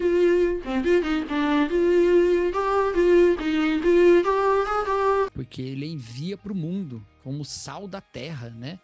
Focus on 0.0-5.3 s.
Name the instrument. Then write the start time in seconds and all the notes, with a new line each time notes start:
viola
0.00 F4
0.65 C4
0.84 F4
1.02 D#4
1.29 D4
1.69 F4
2.53 G4
2.94 F4
3.39 D#4
3.83 F4
4.23 G4
4.65 G#4
4.85 G4